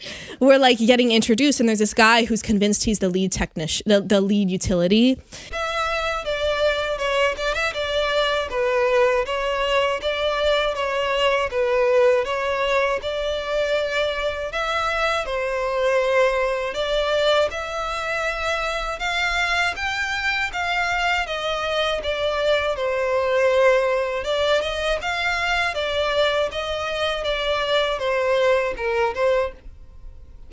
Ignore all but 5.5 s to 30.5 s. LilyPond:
\new Staff \with { instrumentName = "violin" } { \time 4/4 \tempo 4 = 80 e''4 d''4 cis''8 d''16 e''16 d''4 | b'4 cis''4 d''4 cis''4 | b'4 cis''4 d''2 | e''4 c''2 d''4 |
e''2 f''4 g''4 | f''4 dis''4 d''4 c''4~ | c''4 d''8 dis''8 f''4 d''4 | dis''4 d''4 c''4 ais'8 c''8 | }